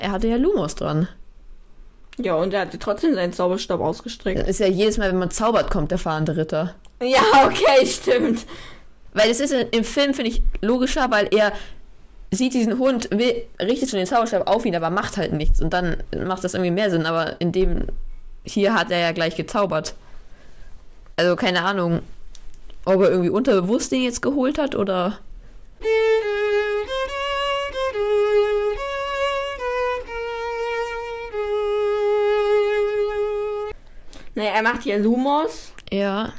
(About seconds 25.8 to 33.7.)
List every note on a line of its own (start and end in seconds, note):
25.83 26.21 A4
26.21 26.85 G#4
26.87 27.08 C5
27.08 27.71 C#5
27.72 27.92 C5
27.92 28.76 G#4
28.76 29.58 C#5
29.58 30.00 B4
30.07 31.30 A#4
31.30 33.72 G#4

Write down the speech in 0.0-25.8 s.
Er hatte ja Lumos dran. Ja, und er hatte trotzdem seinen Zauberstab ausgestreckt. Das ist ja jedes Mal, wenn man zaubert, kommt der fahrende Ritter. Ja, okay, stimmt. Weil es ist im Film, finde ich, logischer, weil er sieht diesen Hund, will, richtet schon den Zauberstab auf ihn, aber macht halt nichts. Und dann macht das irgendwie mehr Sinn. Aber in dem, hier hat er ja gleich gezaubert. Also keine Ahnung, ob er irgendwie unterbewusst den jetzt geholt hat oder...